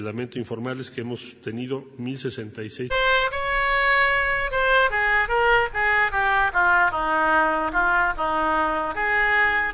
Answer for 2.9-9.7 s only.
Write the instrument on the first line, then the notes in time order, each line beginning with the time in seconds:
oboe
2.90 C5
3.31 C#5
4.51 C5
4.90 G#4
5.28 A#4
5.73 G#4
6.11 G4
6.53 F4
6.91 D#4
7.72 F4
8.17 D#4
8.95 G#4